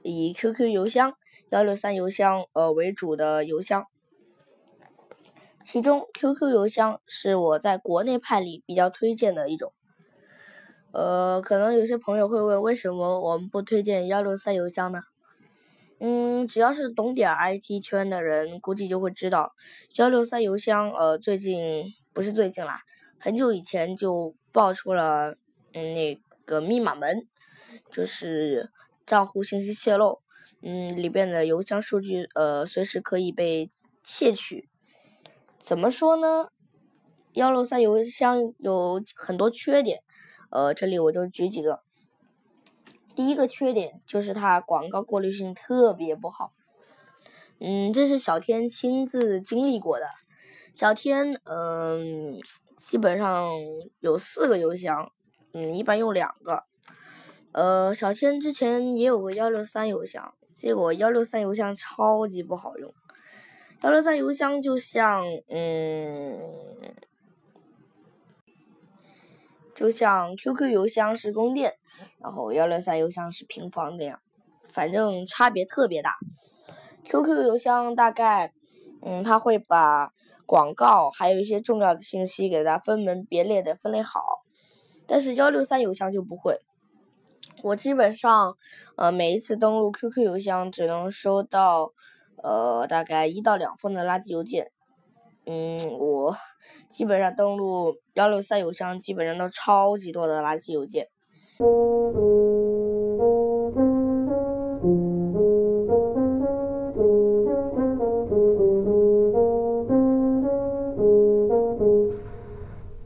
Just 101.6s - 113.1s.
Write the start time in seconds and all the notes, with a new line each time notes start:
101.60 A#3
102.14 G#3
103.18 A#3
103.76 C4
104.27 C#4
104.82 F3
105.33 G#3
105.88 A#3
106.14 C4
106.39 C#4
106.97 G#3
107.45 C#4
107.76 C4
107.99 A#3
108.29 G#3
108.57 G3
108.84 G#3
109.33 A#3
109.88 C4
110.42 C#4
110.97 G#3
111.49 A#3
111.79 G#3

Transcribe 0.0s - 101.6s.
以 QQ 邮箱、幺六三邮箱呃为主的邮箱，其中 QQ 邮箱是我在国内派里比较推荐的一种。呃，可能有些朋友会问，为什么我们不推荐幺六三邮箱呢？嗯，只要是懂点 IT 圈的人，估计就会知道，幺六三邮箱呃最近不是最近啦，很久以前就爆出了嗯那。个密码门就是账户信息泄露，嗯，里边的邮箱数据呃随时可以被窃取。怎么说呢？幺六三邮箱有很多缺点，呃，这里我就举几个。第一个缺点就是它广告过滤性特别不好，嗯，这是小天亲自经历过的。小天嗯，基本上有四个邮箱。嗯，一般用两个。呃，小天之前也有个幺六三邮箱，结果幺六三邮箱超级不好用。幺六三邮箱就像，嗯，就像 QQ 邮箱是供电，然后幺六三邮箱是平房那样，反正差别特别大。QQ 邮箱大概，嗯，他会把广告还有一些重要的信息给它分门别类的分类好。但是幺六三邮箱就不会，我基本上，呃，每一次登录 QQ 邮箱只能收到，呃，大概一到两封的垃圾邮件。嗯，我基本上登录幺六三邮箱，基本上都超级多的垃圾邮件。